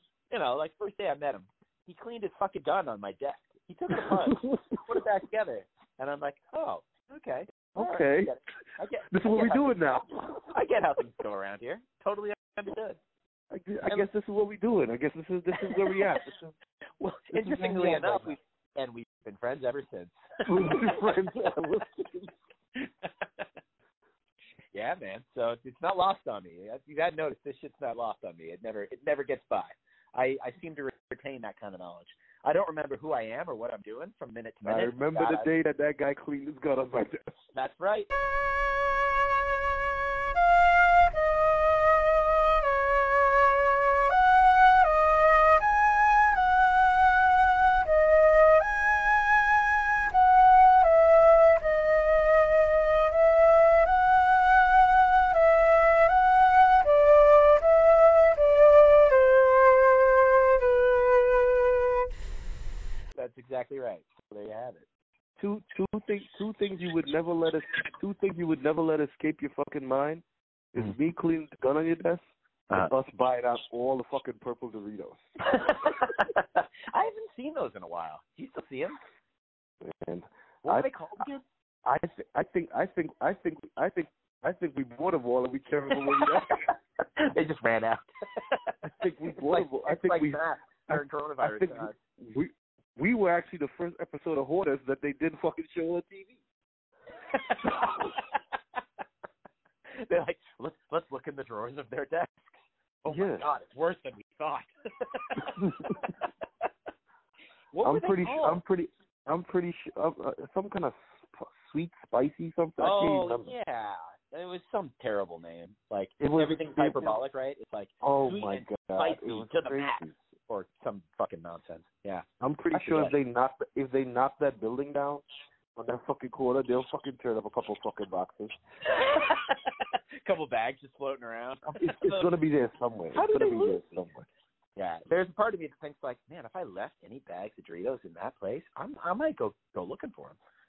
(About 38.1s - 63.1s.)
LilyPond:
\new Staff \with { instrumentName = "flute" } { \time 4/4 \tempo 4 = 80 cis''2. f''4 | dis''2 cis''2 | fis''4 dis''4 gis''4 fis''4~ | fis''4 dis''4 gis''2 |
fis''4 e''4 dis''2 | e''4 fis''2 e''4 | fis''4 d''4 e''4 d''4 | c''2 b'2 | }